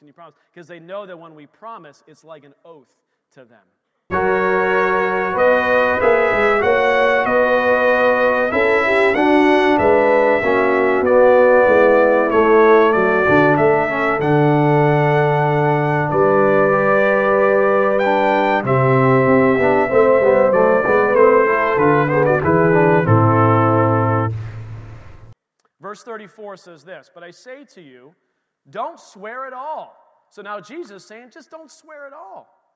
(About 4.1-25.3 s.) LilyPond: <<
  \new Staff \with { instrumentName = "trumpet" } { \time 4/4 \tempo 4 = 95 cis''2 dis''4 e''4 | fis''4 dis''2 e''4 | fis''4 e''2 d''4~ | d''4 cis''4 d''4 e''4 |
fis''2. d''4~ | d''2 g''4 e''4~ | e''2 d''4 c''4 | b'8 c''16 d''16 b'4 a'2 | }
  \new Staff \with { instrumentName = "horn" } { \time 4/4 ais'2 b'2 | cis''4 b'2 a'8 g'8 | fis'4 b'4 fis'2 | e'2 fis'4 a'4~ |
a'2. b'4~ | b'2. g'4~ | g'4 c''4. b'4 a'8~ | a'8 gis'16 fis'16 gis'4 e'2 | }
  \new Staff \with { instrumentName = "trombone" } { \time 4/4 fis'2. gis'4 | fis'2. e'4 | d'2 cis'4 b4~ | b4 a4. d'4 cis'8 |
d'1 | g'2 d'4 c'4~ | c'8 d'8 c'8 b8 a8 b8 c'8 e'8 | f'8 b8 e'8 d'8 c'2 | }
  \new Staff \with { instrumentName = "tuba" } { \time 4/4 fis2 b4 ais8 gis8 | ais4 b2 cis'4 | d'4 gis4 ais4 b4 | gis4 a4 fis8 d8 a4 |
d2. g4~ | g2. c4 | c'8 b8 a8 g8 fis8 gis8 a4 | d4 e4 a,2 | }
>>